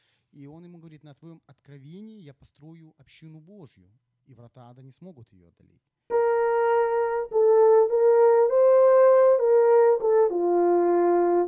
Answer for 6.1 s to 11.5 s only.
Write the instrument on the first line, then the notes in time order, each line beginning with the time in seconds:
horn
6.10 A#4
7.31 A4
7.89 A#4
8.49 C5
9.39 A#4
10.00 A4
10.30 F4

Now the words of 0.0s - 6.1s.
И он ему говорит, на твоем откровении я построю общину Божью, и врата ада не смогут ее одолеть.